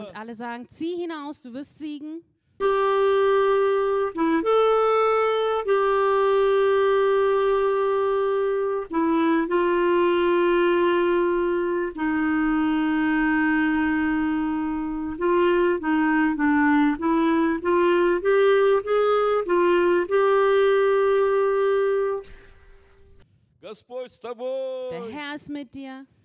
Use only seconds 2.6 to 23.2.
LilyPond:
\new Staff \with { instrumentName = "clarinet" } { \time 4/4 \tempo 4 = 98 g'2~ g'8 e'8 a'4~ | a'4 g'2.~ | g'2~ g'16 e'4 f'8.~ | f'2.~ f'16 dis'8.~ |
dis'1~ | dis'8 f'4 dis'4 d'4 e'8~ | e'8 f'4 g'4 gis'4 f'8~ | f'8 g'2.~ g'8 | }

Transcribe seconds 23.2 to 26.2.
Господь с Der тобой! Herr ist mit dir.